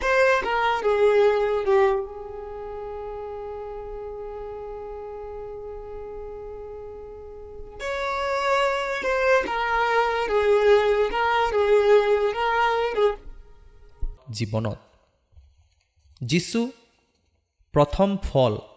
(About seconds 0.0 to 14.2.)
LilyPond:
\new Staff \with { instrumentName = "violin" } { \time 4/4 \tempo 4 = 146 c''4 ais'4 gis'2 | g'4 gis'2.~ | gis'1~ | gis'1~ |
gis'2. cis''4~ | cis''2 c''4 ais'4~ | ais'4 gis'2 ais'4 | gis'2 ais'4. gis'8 | }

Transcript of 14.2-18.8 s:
জীৱনত। যীচু প্ৰথম ফল